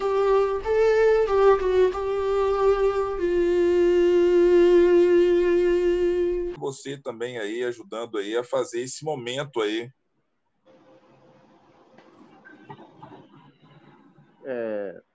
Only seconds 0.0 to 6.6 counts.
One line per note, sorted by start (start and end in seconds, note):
0.00 0.61 G4
0.64 1.27 A4
1.27 1.59 G4
1.59 1.91 F#4
1.92 3.18 G4
3.18 6.53 F4